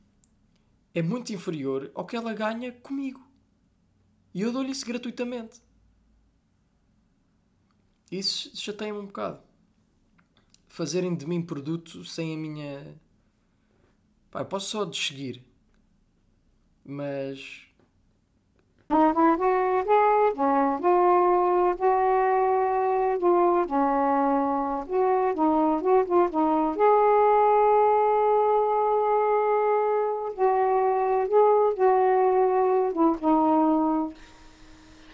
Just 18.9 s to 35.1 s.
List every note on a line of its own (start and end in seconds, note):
18.90 19.13 D#4
19.13 19.36 E4
19.36 19.84 F#4
19.84 20.32 G#4
20.33 20.79 C#4
20.79 21.75 F4
21.76 23.17 F#4
23.17 23.65 F4
23.65 24.84 C#4
24.86 25.34 F#4
25.34 25.81 D#4
25.81 26.05 F#4
26.05 26.29 F4
26.29 26.75 D#4
26.75 30.33 G#4
30.33 31.28 F#4
31.28 31.73 G#4
31.73 32.92 F#4
32.92 33.16 E4
33.19 34.14 D#4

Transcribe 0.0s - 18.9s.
é muito inferior ao que ela ganha comigo. E eu dou-lhe isso gratuitamente. Isso chateia-me um bocado. Fazerem de mim produto sem a minha. Pá, eu posso só desseguir mas.